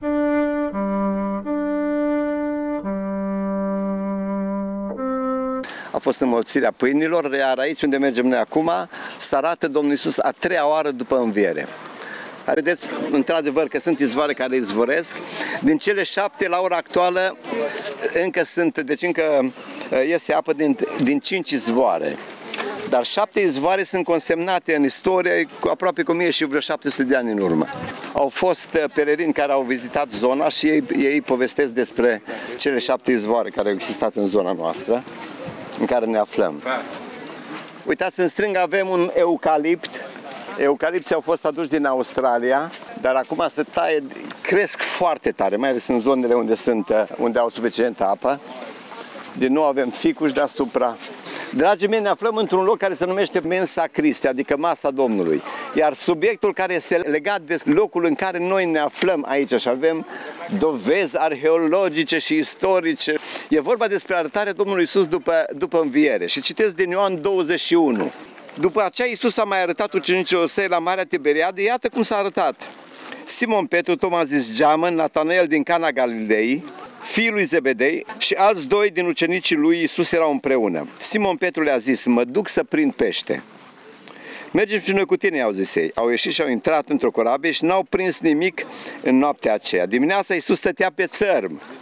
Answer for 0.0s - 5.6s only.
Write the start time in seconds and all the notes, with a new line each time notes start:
0.01 D4
0.72 G3
1.43 D4
2.82 G3
4.95 C4